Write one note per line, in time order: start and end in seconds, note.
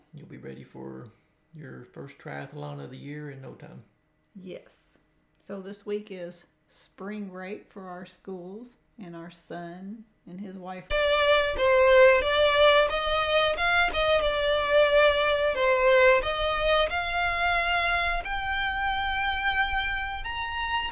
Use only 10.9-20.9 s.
10.90 11.55 D5
11.57 12.22 C5
12.22 12.88 D5
12.89 13.56 D#5
13.57 13.90 F5
13.93 14.21 D#5
14.21 15.54 D5
15.55 16.21 C5
16.22 16.88 D#5
16.89 18.22 F5
18.24 20.24 G5
20.24 20.90 A#5